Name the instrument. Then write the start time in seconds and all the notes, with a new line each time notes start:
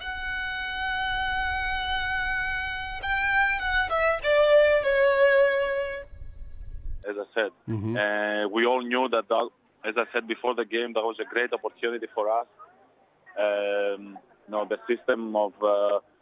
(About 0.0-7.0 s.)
violin
0.00 F#5
3.02 G5
3.59 F#5
3.89 E5
4.23 D5
4.83 C#5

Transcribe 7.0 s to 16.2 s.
As I said, mm-hmm. uh, we all knew that, that. As I said before the game, that was a great opportunity for us. Um, you know, the system of uh,